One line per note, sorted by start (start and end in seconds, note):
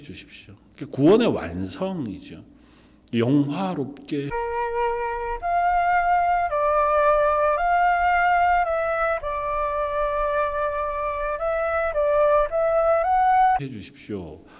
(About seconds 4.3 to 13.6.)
4.30 5.39 A#4
5.41 6.50 F5
6.50 7.57 D5
7.57 8.64 F5
8.64 9.19 E5
9.21 11.38 D5
11.38 11.93 E5
11.93 12.48 D5
12.50 13.03 E5
13.03 13.58 F#5